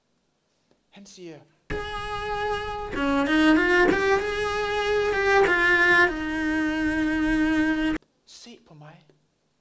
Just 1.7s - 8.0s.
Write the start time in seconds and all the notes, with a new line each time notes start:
1.70 G#4
2.95 C#4
3.27 D#4
3.56 F4
3.91 G4
4.19 G#4
5.13 G4
5.47 F4
6.08 D#4